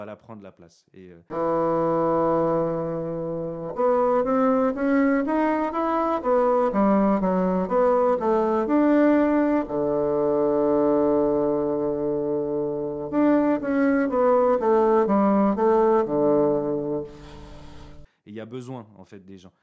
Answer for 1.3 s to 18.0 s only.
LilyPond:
\new Staff \with { instrumentName = "bassoon" } { \time 4/4 \tempo 4 = 122 e1~ | e4 b4 c'4 cis'4 | dis'4 e'4 b4 g4 | fis4 b4 a4 d'4~ |
d'4 d2.~ | d1 | d'4 cis'4 b4 a4 | g4 a4 d2 | }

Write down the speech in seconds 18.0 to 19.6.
il y a besoin en fait des gens.